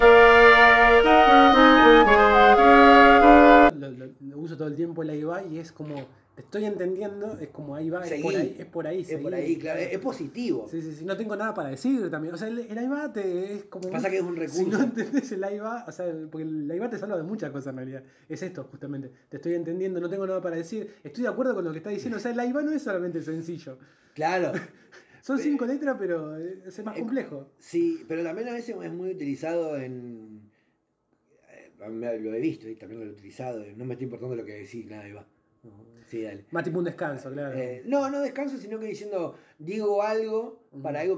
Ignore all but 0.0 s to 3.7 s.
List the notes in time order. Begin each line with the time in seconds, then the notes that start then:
0.00 A#3 A#4 D5 F5
1.03 D#4 D#5 F#5
1.26 C#4
1.52 C4 D#4 G#5
1.83 A#3
2.04 G#3 G#4 C#5
2.17 C5
2.32 F#5
2.55 C#4 C#5 F5
3.21 D4 B4